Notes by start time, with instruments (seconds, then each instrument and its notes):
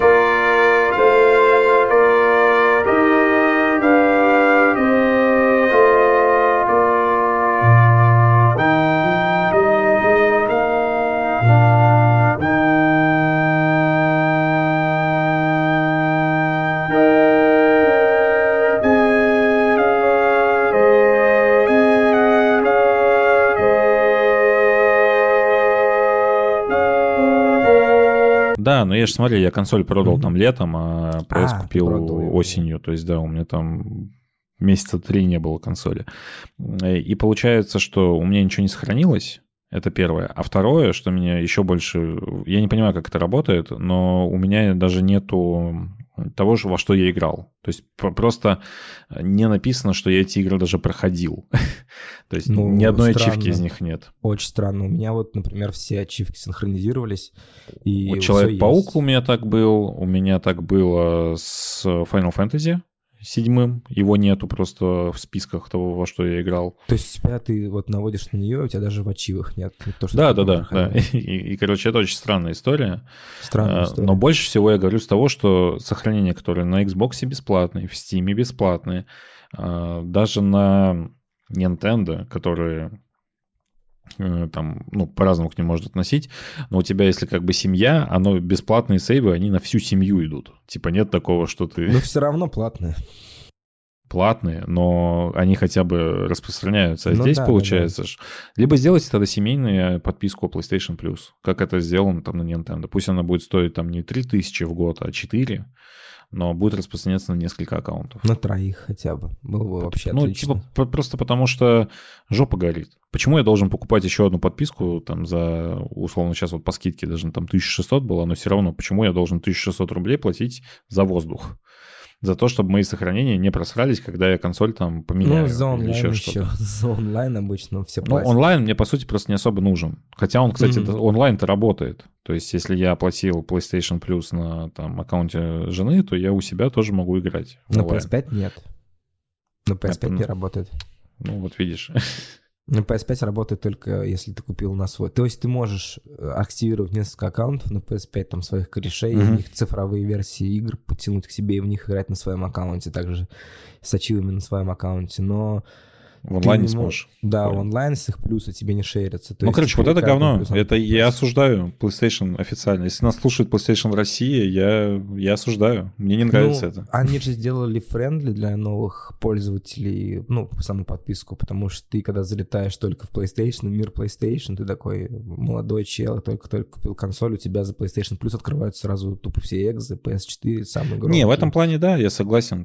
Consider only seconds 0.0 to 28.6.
0.00 tuba A#3, trombone F4, horn A#4, trumpet D5
0.91 tuba A3, horn C5, trumpet F5
1.89 tuba A#3, horn A#4, trumpet D5
2.85 tuba D#4, trombone G4, trumpet D#5
3.80 tuba D4, horn B4, trumpet F5
4.75 tuba C4, horn C5, trumpet D#5
5.70 tuba A3, trombone F4
6.67 tuba A#3, horn A#4, trumpet D5
7.61 tuba A#2
8.56 tuba D#3, trombone D#4, trumpet G5
9.03 tuba F3
9.51 tuba G3, trumpet D#5
10.03 tuba G#3
10.48 tuba A#3, trumpet F5
11.40 tuba A#2, trombone D4
12.38 tuba D#3, trombone D#4, trumpet G5
16.88 tuba D#4, trombone A#4, horn D#5
17.83 tuba C#4
18.80 tuba C4, trombone G#4, trumpet G#5
19.76 tuba C#4, trumpet F5
20.00 horn C#5
20.71 tuba G#3, horn C5, trumpet D#5
21.66 tuba C4, horn D#5, trumpet G#5
22.13 trumpet F#5
22.62 tuba C#4, horn C#5, trumpet F5
23.55 tuba G#3, horn C5, trumpet D#5
26.68 tuba C#4, horn C#5, trumpet F5
27.15 tuba C4
27.63 tuba A#3, trombone A#4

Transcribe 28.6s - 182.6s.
Да, но я же смотри, я консоль продал Мгм. там летом, а PS А, купил продал осенью. То есть, да, у меня там месяца три не было консоли. Э, И получается, что у меня ничего не сохранилось. Это первое. А второе, что меня еще больше... Я не понимаю, как это работает, но у меня даже нету того же, во что я играл. То есть про- просто не написано, что я эти игры даже проходил. То есть Ну, ни одной ачивки странно. из них нет. Очень странно. У меня вот, например, все ачивки синхронизировались. И Вот Человек-паук у меня так был, у меня так было с Final Fantasy седьмым. Его нету просто в списках того, во что я играл. То есть себя ты вот наводишь на нее, у тебя даже в ачивах нет. То, что Да, да, да, да. И, и, короче, это очень странная история. Странная А, история. Но больше всего я говорю с того, что сохранения, которые на Xbox бесплатные, в Steam бесплатные, а, даже на Nintendo, которые там, ну, по-разному к ним можно относить, но у тебя, если как бы семья, оно бесплатные сейвы, они на всю семью идут. Типа нет такого, что ты Но все равно платная. платные, но они хотя бы распространяются. А Ну здесь да, да, получается, ж- либо сделайте тогда семейную подписку PlayStation Plus, как это сделано там на Nintendo. Пусть она будет стоить там не 3000 в год, а 4, но будет распространяться на несколько аккаунтов. На троих хотя бы. Было бы вообще ну, отлично. типа, про- просто потому что жопа горит. Почему я должен покупать еще одну подписку там за, условно, сейчас вот по скидке даже там 1600 было, но все равно, почему я должен 1600 рублей платить за воздух? За то, чтобы мои сохранения не просрались, когда я консоль там поменяю. Ну, за онлайн еще еще. За онлайн обычно все Ну, платят. онлайн мне, по сути, просто не особо нужен. Хотя он, кстати, да, онлайн-то работает. То есть, если я оплатил PlayStation Plus на там, аккаунте жены, то я у себя тоже могу играть. На онлайн. PS5 нет. На PS5 не ну, работает. Ну, вот видишь. На PS5 работает только если ты купил на свой. То есть ты можешь э, активировать несколько аккаунтов на PS5, там своих корешей, Мгм. у них цифровые версии игр подтянуть к себе и в них играть на своем аккаунте, также с ачивами на своем аккаунте. Но В онлайн не сможешь. Да, Понял. онлайн с их плюса тебе не шерится. То ну, есть короче, вот это говно. плюсом Это я осуждаю PlayStation официально. Если нас слушает PlayStation в России, я, я осуждаю. Мне не нравится Ну, это. Они же сделали френдли для новых пользователей, ну, саму подписку, потому что ты, когда залетаешь только в PlayStation, в мир PlayStation, ты такой молодой чел, только-только купил консоль, у тебя за PlayStation Plus открываются сразу тупо все экзы, PS4, самые громкие. Не, в этом плане, да, я согласен.